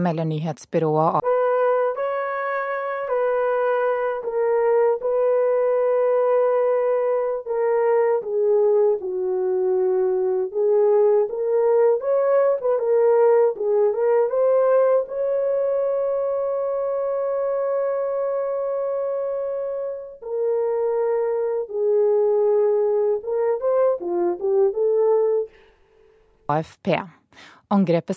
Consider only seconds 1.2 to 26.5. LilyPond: \new Staff \with { instrumentName = "horn" } { \time 4/4 \tempo 4 = 79 b'4 cis''4. b'4. | ais'4 b'2.~ | b'16 ais'4 gis'4 fis'4.~ fis'16~ | fis'16 gis'4 ais'4 cis''8. b'16 ais'8.~ |
ais'16 gis'8 ais'8 c''4 cis''4.~ cis''16~ | cis''1~ | cis''4 ais'2 gis'4~ | gis'4 ais'8 c''8 f'8 g'8 a'4 | }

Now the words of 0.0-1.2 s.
melder nyhetsbyrået